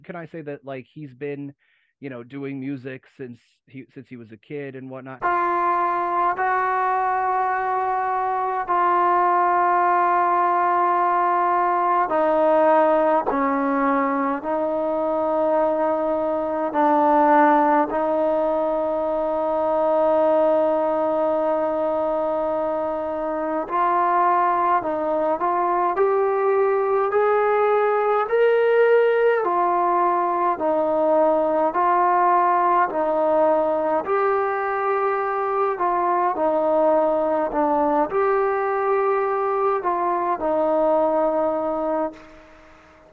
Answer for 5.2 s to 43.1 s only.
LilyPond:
\new Staff \with { instrumentName = "trombone" } { \time 4/4 \tempo 4 = 52 f'4 fis'2 f'4~ | f'2 dis'4 cis'4 | dis'2 d'4 dis'4~ | dis'1 |
f'4 dis'8 f'8 g'4 gis'4 | ais'4 f'4 dis'4 f'4 | dis'4 g'4. f'8 dis'4 | d'8 g'4. f'8 dis'4. | }